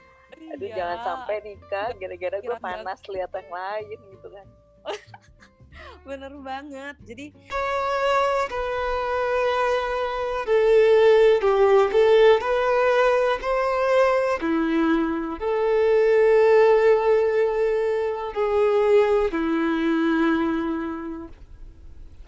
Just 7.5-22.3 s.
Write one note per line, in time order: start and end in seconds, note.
7.50 8.48 C#5
8.49 10.46 B4
10.46 11.41 A4
11.41 11.90 G4
11.92 12.40 A4
12.40 13.39 B4
13.41 14.39 C5
14.40 15.39 E4
15.39 18.33 A4
18.33 19.31 G#4
19.31 21.28 E4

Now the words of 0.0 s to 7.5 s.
aduh iya. jangan sampai nikah gara-gara gue panas lihat yang lain gitu kan. Bener banget. Jadi